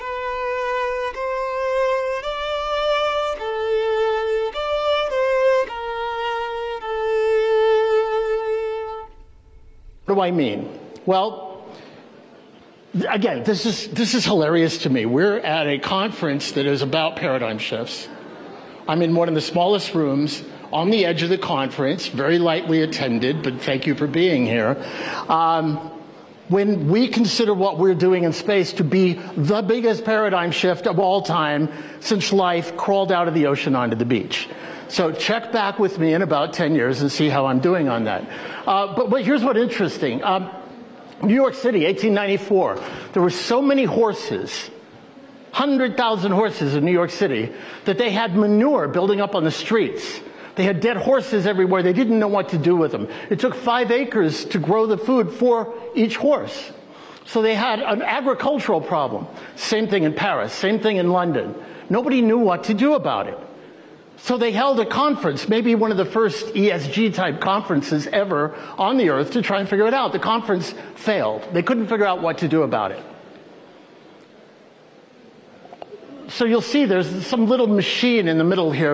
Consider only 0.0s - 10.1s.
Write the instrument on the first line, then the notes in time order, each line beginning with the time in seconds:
violin
0.00 B4
1.14 C5
2.22 D5
3.39 A4
4.53 D5
5.09 C5
5.68 A#4
6.80 A4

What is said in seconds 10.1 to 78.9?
do I mean? Well, again, this is, this is hilarious to me. We're at a conference that is about paradigm shifts. I'm in one of the smallest rooms on the edge of the conference, very lightly attended, but thank you for being here. Um, when we consider what we're doing in space to be the biggest paradigm shift of all time since life crawled out of the ocean onto the beach. So check back with me in about 10 years and see how I'm doing on that. Uh, but, but here's what's interesting. Um, New York City, 1894. There were so many horses, 100,000 horses in New York City, that they had manure building up on the streets. They had dead horses everywhere. They didn't know what to do with them. It took five acres to grow the food for each horse. So they had an agricultural problem. Same thing in Paris, same thing in London. Nobody knew what to do about it. So they held a conference, maybe one of the first ESG type conferences ever on the earth to try and figure it out. The conference failed. They couldn't figure out what to do about it. So you'll see there's some little machine in the middle here,